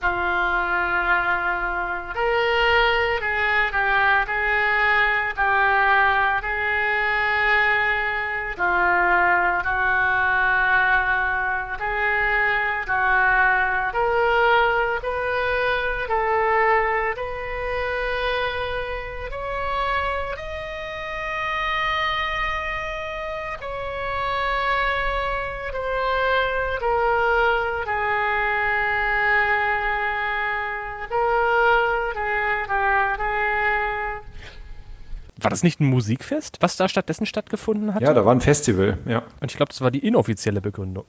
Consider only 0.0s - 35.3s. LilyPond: \new Staff \with { instrumentName = "oboe" } { \time 4/4 \tempo 4 = 56 f'2 ais'4 gis'8 g'8 | gis'4 g'4 gis'2 | f'4 fis'2 gis'4 | fis'4 ais'4 b'4 a'4 |
b'2 cis''4 dis''4~ | dis''2 cis''2 | c''4 ais'4 gis'2~ | gis'4 ais'4 gis'8 g'8 gis'4 | }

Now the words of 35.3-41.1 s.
War das nicht ein Musikfest, was da stattdessen stattgefunden hat? Ja, da war ein Festival, ja. Und ich glaube, das war die inoffizielle Begründung.